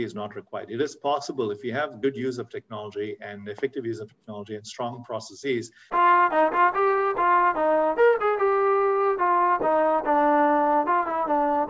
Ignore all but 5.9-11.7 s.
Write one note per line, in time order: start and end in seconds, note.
5.92 6.31 F4
6.31 6.52 D#4
6.52 6.73 F4
6.74 7.15 G4
7.17 7.55 F4
7.55 7.96 D#4
7.96 8.17 A#4
8.20 8.38 G#4
8.38 9.18 G4
9.18 9.60 F4
9.62 10.04 D#4
10.05 10.86 D4
10.86 11.06 F4
11.06 11.26 E4
11.26 11.68 D4